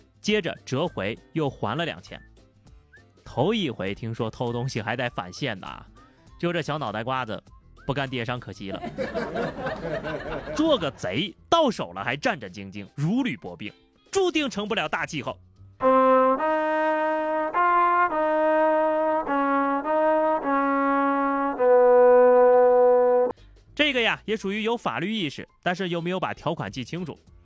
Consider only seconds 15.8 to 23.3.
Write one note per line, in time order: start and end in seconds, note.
15.81 16.37 C4
16.37 17.53 D#4
17.54 18.10 F4
18.10 19.25 D#4
19.27 19.84 C#4
19.84 20.41 D#4
20.42 21.56 C#4
21.56 23.29 B3